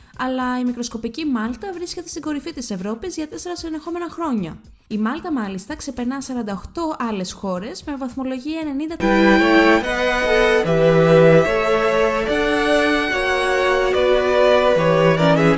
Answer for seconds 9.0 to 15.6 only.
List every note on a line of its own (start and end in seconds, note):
9.00 9.39 G3
9.00 9.82 E4
9.00 9.39 B4
9.00 9.83 G5
9.39 9.80 A3
9.39 9.80 C#5
9.80 10.62 B3
9.80 10.24 B4
9.80 10.64 D#5
9.80 10.65 F#5
10.26 10.65 A4
10.64 11.45 E3
10.64 11.47 G4
10.64 11.44 B4
10.64 12.29 E5
11.44 12.27 A3
11.44 13.09 A4
11.44 12.25 C#5
12.25 13.11 D4
12.25 13.07 D5
12.25 13.93 F#5
13.09 13.93 A#3
13.09 14.74 F#4
13.09 13.93 C#5
13.93 14.75 B3
13.93 15.16 B4
13.93 14.75 D5
14.75 15.57 E3
14.75 15.17 G4
14.75 15.17 C#5
15.16 15.57 C#4
15.16 15.36 A#4
15.16 15.36 D5
15.36 15.57 G#4
15.36 15.56 E5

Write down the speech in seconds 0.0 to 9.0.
αλλά η μικροσκοπική Μάλτα βρίσκεται στην κορυφή της Ευρώπης για τέσσερα συνεχόμενα χρόνια. Η Μάλτα, μάλιστα, ξεπερνά 48 άλλες χώρες με βαθμολογία